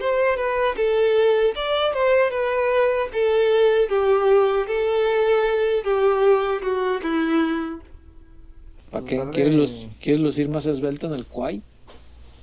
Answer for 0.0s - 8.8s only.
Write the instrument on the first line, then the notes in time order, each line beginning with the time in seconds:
violin
0.00 C5
0.36 B4
0.77 A4
1.55 D5
1.93 C5
2.30 B4
3.12 A4
3.89 G4
4.66 A4
5.84 G4
6.62 F#4
7.02 E4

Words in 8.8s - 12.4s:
¿Para qué? ¿Quieres, de- luz- ¿Quieres lucir más esbelto en el cuay?